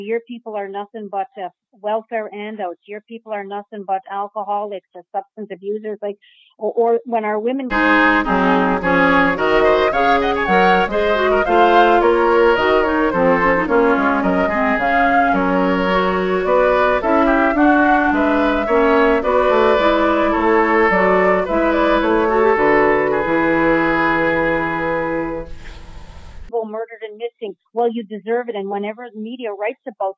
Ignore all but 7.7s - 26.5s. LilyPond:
<<
  \new Staff \with { instrumentName = "flute" } { \time 4/4 \tempo 4 = 108 c''4 gis'4 cis''4 dis''4 | f''8 fis''16 gis''16 fis''8. dis''4 f''4 cis''16~ | cis''8. dis''8 cis''8 c''4 cis''4 dis''16~ | dis''8. f''4 cis''2 d''16~ |
d''8. e''4 fis''4 e''4~ e''16~ | e''8. d''2 cis''4 d''16~ | d''8. e''8 d''8 cis''4 b'4~ b'16~ | b'1 | }
  \new Staff \with { instrumentName = "oboe" } { \time 4/4 gis'4 dis'4 gis'4 ais'8 c''8 | cis''8 dis''16 cis''4 c''8. ais'16 c''4 ais'16~ | ais'4.~ ais'16 a'4 f'4 ais'16~ | ais'16 gis'4. ais'2 b'16~ |
b'8. a'8 g'8 fis'4 b'4 cis''16~ | cis''8. b'2 a'4~ a'16~ | a'8. b'4. a'4. gis'16~ | gis'1 | }
  \new Staff \with { instrumentName = "clarinet" } { \time 4/4 dis'4 c'4 cis'4 fis'4 | gis'4 ais'8. gis'8 fis'8 f'4~ f'16~ | f'8. fis'8 dis'8 c'8 cis'16 dis'16 cis'4~ cis'16~ | cis'16 c'8 cis'2 fis'4~ fis'16~ |
fis'8. e'4 d'2 cis'16~ | cis'8. fis'4 e'2 fis'16~ | fis'8. e'4. fis'16 g'16 fis'4~ fis'16 | e'1 | }
  \new Staff \with { instrumentName = "bassoon" } { \time 4/4 gis4 fis4 f4 dis4 | cis4 fis8. gis4 a4 ais16~ | ais8. dis4 f4 ais8 gis8 fis16~ | fis16 gis8 cis4 fis2 b16~ |
b8. cis'4 d'4 gis4 ais16~ | ais8. b8 a8 gis4 a4 fis16~ | fis8. gis4 a4 d4~ d16 | e1 | }
>>